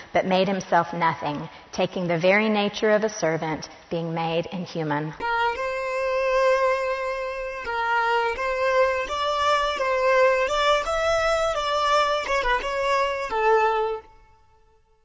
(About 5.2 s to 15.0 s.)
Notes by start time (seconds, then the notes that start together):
5.20 A#4
5.55 C5
7.64 A#4
8.36 C5
9.08 D5
9.78 C5
10.47 D5
10.85 E5
11.54 D5
12.27 C#5
12.43 B4
12.61 C#5
13.30 A4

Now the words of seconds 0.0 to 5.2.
but made himself nothing, taking the very nature of a servant, being made in human